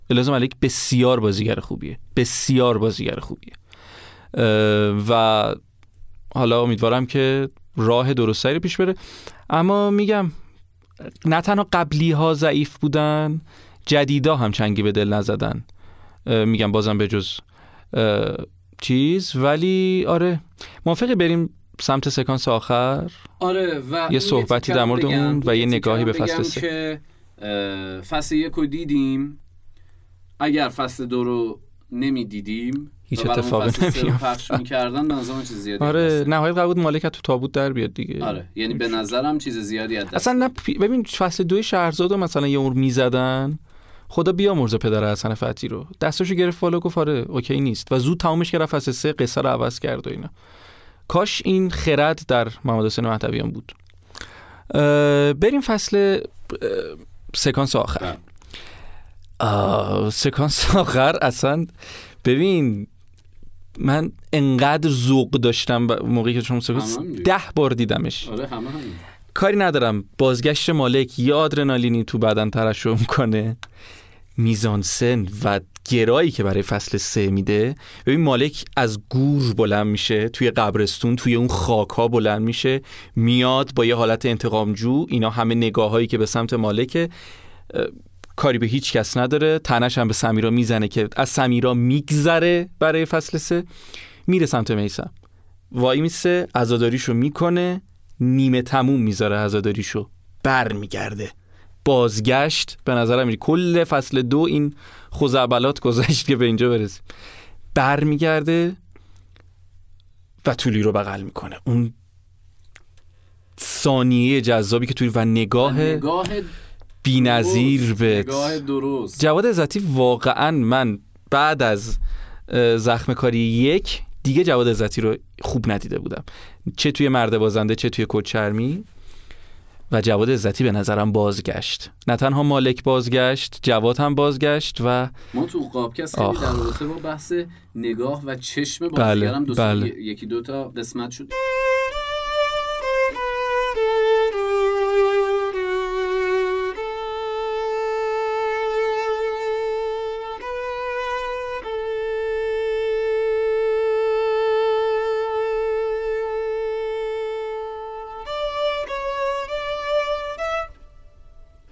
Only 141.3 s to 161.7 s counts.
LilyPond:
\new Staff \with { instrumentName = "violin" } { \time 4/4 \tempo 4 = 99 c''4 d''4. c''8 b'4 | a'4 g'2 fis'4~ | fis'4 a'2.~ | a'2. b'4~ |
b'4 a'2.~ | a'1~ | a'1 | d''4 cis''4 d''4. e''8 | }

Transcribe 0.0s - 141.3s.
الناز ملک بسیار بازیگر خوبیه. بسیار بازیگر خوبیه. و حالا امیدوارم که راه درستری رو پیش بره. اما میگم نه تنها قبلی ها ضعیف بودن جدیدا هم چنگی به دل نزدن. میگم بازم به جز چیز. ولی آره موافقی بریم سمت سکانس آخر؟ آره و یه صحبتی در مورد اون و یه نگاهی به فصل سه. فصل یک رو دیدیم. اگر فصل دو رو نمی‌دیدیم هیچ و برامون اتفاقی. پخش می‌کردن به نظرم چیز زیادی آره نهایت بود مالک تو تابوت در بیاد دیگه. آره یعنی به نظرم چیز زیادی دست اصلا نه پی- ببین فصل دوی شهرزاد رو مثلا یه عمر می‌زدن خدا بیامرزه پدر حسن فتی رو. دستشو گرفت بالا گفت آره اوکی نیست. و زود تمامش کرد فصل سه قصه رو عوض کرد و اینا. کاش این خرد در محمد حسین مهدویان بود. بریم فصل سکانس آخر. سکانس آخر اصلا ببین من انقدر ذوق داشتم موقعی که شما سکانس. ده بار دیدمش. آره همه کاری ندارم. بازگشت مالک یه آدرنالینی تو بدن ترشح می‌کنه. میزانسن و گرایی که برای فصل سه میده ببین مالک از گور بلند میشه توی قبرستون توی اون خاک ها بلند میشه میاد با یه حالت انتقامجو اینا همه نگاه هایی که به سمت مالکه اه، کاری به هیچ کس نداره تنش هم به سمیرا می‌زنه که از سمیرا میگذره برای فصل سه میره سمت میسم وای میسه عزاداریشو می‌کنه نیمه تموم می‌ذاره عزاداریشو بر میگرده بازگشت به نظرم میاد کل فصل دو این خزعبلات گذشت که به اینجا برسیم بر میگرده و تولی رو بغل می‌کنه. اون ثانیه جذابی که توی و نگاه نگاه بی‌نظیر به نگاه درست. جواد عزتی واقعا من بعد از زخم کاری یک دیگه جواد عزتی رو خوب ندیده بودم. چه توی مرد بازنده چه توی کوچرمی و جواد عزتی به نظرم بازگشت. نه تنها مالک بازگشت جواد هم بازگشت و ما تو قابکس خیلی. در رابطه با بحث نگاه و چشم بله، بازیگرم دو بله. یکی دو تا قسمت شد.